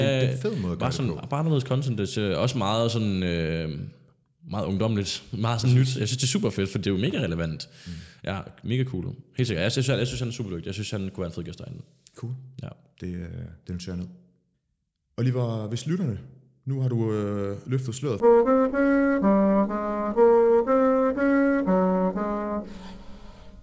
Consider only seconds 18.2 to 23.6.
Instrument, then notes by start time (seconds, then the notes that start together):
bassoon
18.20 A#3
18.44 C4
18.72 C#4
19.21 G3
19.67 G#3
20.14 A#3
20.66 C4
21.15 C#4
21.66 F#3
22.14 G#3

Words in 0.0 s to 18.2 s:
ja, det, det er en fed måde at gøre bare det sådan, på. Bare noget content, det er også meget sådan... Øh, meget ungdomligt, meget sådan nyt. Jeg synes, det er super fedt, for det er jo mega relevant. Mm. Ja, mega cool. Helt sikkert. Jeg synes, jeg, jeg synes han er super dygtig. Jeg synes, han kunne være en fed gæst derinde. Cool. Ja. Det, øh, det jeg ned. Oliver, hvis lytterne, nu har du øh, løftet sløret